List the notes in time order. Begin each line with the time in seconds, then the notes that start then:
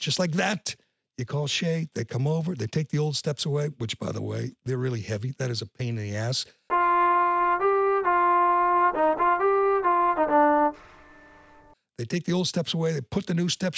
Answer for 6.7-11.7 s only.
6.70 F4
7.59 G4
8.04 F4
8.94 D#4
9.18 F4
9.39 G4
9.83 F4
10.16 D#4
10.28 D4